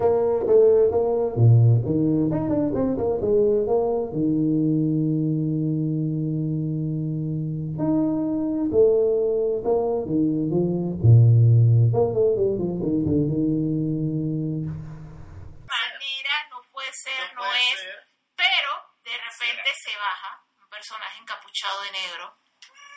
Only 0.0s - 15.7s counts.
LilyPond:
\new Staff \with { instrumentName = "tuba" } { \time 4/4 \tempo 4 = 131 ais4 a4 ais4 ais,4 | dis4 dis'8 d'8 c'8 ais8 gis4 | ais4 dis2.~ | dis1~ |
dis4 dis'2 a4~ | a4 ais4 dis4 f4 | ais,2 ais8 a8 g8 f8 | dis8 d8 dis2. | }